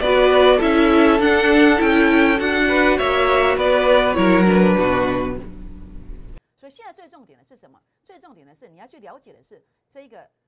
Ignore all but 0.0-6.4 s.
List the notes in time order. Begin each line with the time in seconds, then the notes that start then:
0.00 B3 F#4 B4 D5
0.57 C#4 E4 A4 E5
1.20 D4 F#5
1.76 C#4 E4 G5
2.37 D4 F#4 F#5
2.68 B4
2.98 A#3 C#5 E5
3.56 B3 B4 D5
4.13 F#3 E4 A#4 C#5
4.44 D4 B4
4.77 B2 F#4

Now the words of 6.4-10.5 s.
所以现在最重点的是什么？最重点的是你要去了解的是这一个